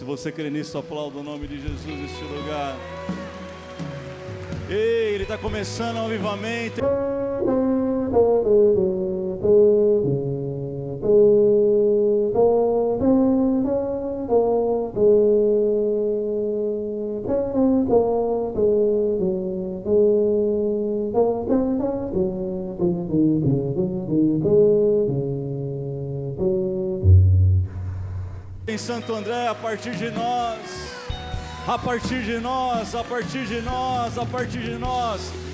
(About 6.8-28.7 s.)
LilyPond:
\new Staff \with { instrumentName = "tuba" } { \time 4/4 \tempo 4 = 92 cis'4 c'4 ais8 gis8 fis4 | gis4 cis4. gis4.~ | gis8 ais4 c'4 cis'4 ais8~ | ais8 gis2.~ gis8 |
cis'8 c'8 ais4 gis4 fis4 | gis2 ais8 c'8 cis'8 fis8~ | fis8 f8 dis8 cis8 fis8 dis8 gis4 | cis2 fis4 fis,4 | }